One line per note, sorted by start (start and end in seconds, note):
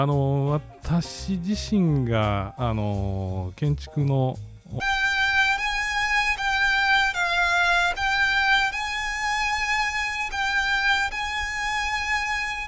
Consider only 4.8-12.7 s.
4.80 5.58 G5
5.58 6.36 G#5
6.37 7.14 G5
7.14 7.93 F5
7.96 8.72 G5
8.72 10.29 G#5
10.31 11.10 G5
11.11 12.67 G#5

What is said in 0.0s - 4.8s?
あの私自身があの建築の